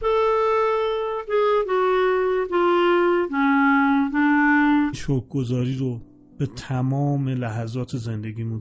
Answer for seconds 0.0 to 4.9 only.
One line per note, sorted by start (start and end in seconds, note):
0.01 1.25 A4
1.27 1.65 G#4
1.65 2.47 F#4
2.49 3.28 F4
3.28 4.10 C#4
4.10 4.92 D4